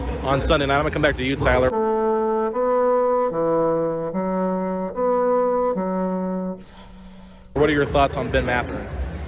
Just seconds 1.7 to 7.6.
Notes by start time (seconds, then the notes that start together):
1.70 A3
2.52 B3
3.30 E3
4.12 F#3
4.94 B3
5.74 F#3